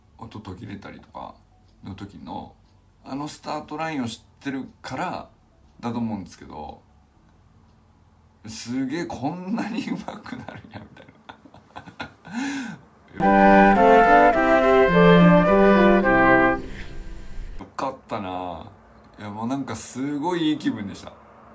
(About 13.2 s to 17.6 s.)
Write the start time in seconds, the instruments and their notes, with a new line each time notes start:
13.20 cello G3, horn D4, oboe B4, flute G5
13.73 cello A3, horn C4, oboe A4, flute F5
14.04 cello B3, horn D4
14.32 cello C4, horn E4, oboe G4, flute E5
14.61 horn G4, oboe C5
14.87 cello F3, horn A4, flute D5
15.20 horn D4
15.46 cello G3, horn G4, oboe B4
15.75 horn F4
16.01 cello C3, horn E4, oboe G4, flute C5